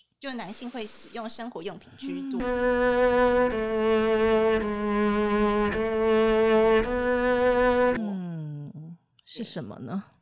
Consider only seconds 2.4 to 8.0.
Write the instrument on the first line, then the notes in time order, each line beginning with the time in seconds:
cello
2.40 B3
3.51 A3
4.61 G#3
5.72 A3
6.83 B3